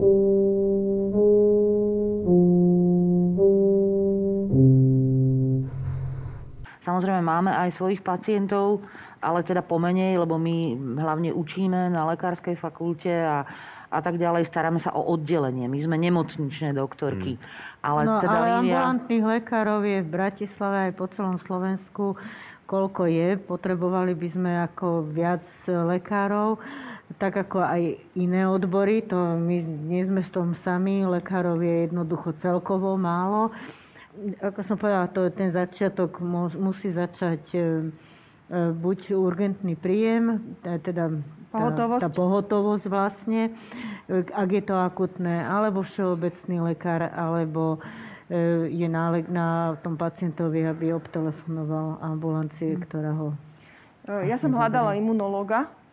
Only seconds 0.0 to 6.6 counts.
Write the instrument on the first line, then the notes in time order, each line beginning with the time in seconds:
tuba
0.00 G3
1.12 G#3
2.25 F3
3.36 G3
4.51 C3